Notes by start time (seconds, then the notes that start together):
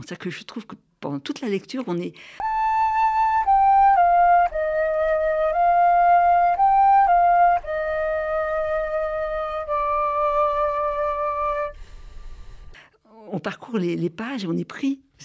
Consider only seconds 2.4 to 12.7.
2.40 A5
3.45 G5
3.96 F5
4.51 D#5
5.52 F5
6.56 G5
7.07 F5
7.63 D#5
9.66 D5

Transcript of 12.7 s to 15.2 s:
on parcourt les, les pages et on est pris